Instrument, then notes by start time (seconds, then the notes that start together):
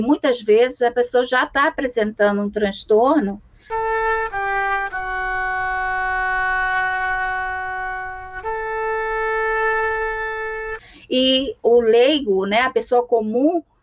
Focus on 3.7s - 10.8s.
oboe
3.70 A4
4.31 G4
4.91 F#4
8.43 A4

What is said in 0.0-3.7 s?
muitas vezes a pessoa já está apresentando um transtorno